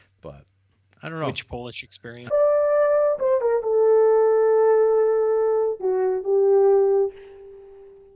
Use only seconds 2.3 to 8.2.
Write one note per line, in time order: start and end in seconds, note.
2.30 3.18 D5
3.19 3.41 C5
3.41 3.62 A#4
3.62 5.80 A4
5.80 6.24 F#4
6.24 7.12 G4